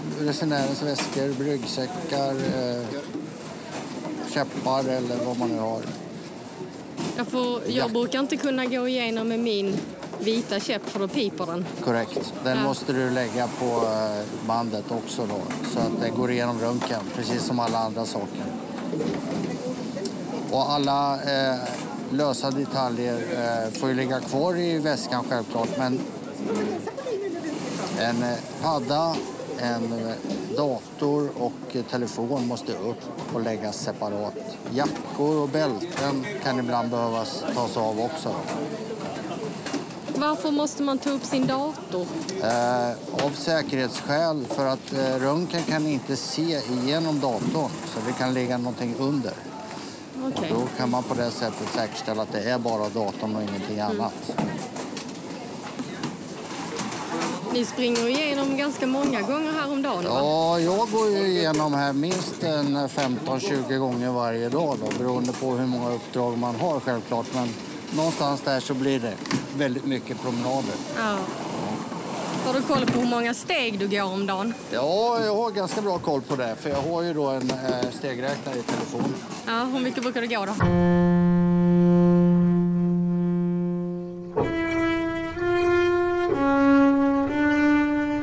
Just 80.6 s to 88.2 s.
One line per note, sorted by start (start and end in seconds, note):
80.60 84.37 F3
84.43 85.34 E4
85.34 86.29 F4
86.32 87.28 C#4
87.28 88.23 D4